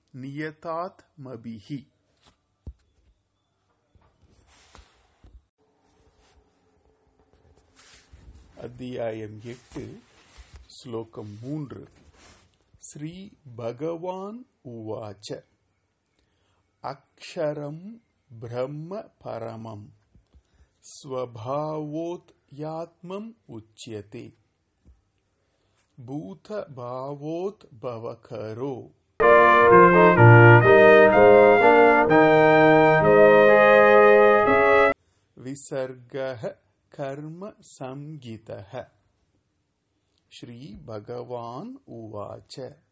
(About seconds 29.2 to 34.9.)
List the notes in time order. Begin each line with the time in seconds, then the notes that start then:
29.20 A#3 F4 D5
29.44 A#4
29.70 F3 C5
29.91 D#4 A4
30.16 A#2 D4 F4 A#4
30.61 G3 D#4 A#4 D#5
31.11 G#3 C5 F5
31.60 A#3 D4 A#4
32.06 D#3 D#4 G5
33.00 G#3 C5 D#5
33.47 G#4
34.44 C#4 C#5 E5